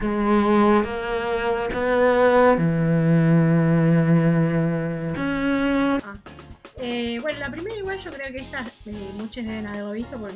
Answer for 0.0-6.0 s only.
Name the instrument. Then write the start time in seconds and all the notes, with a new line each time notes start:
cello
0.00 G#3
0.84 A#3
1.73 B3
2.57 E3
5.16 C#4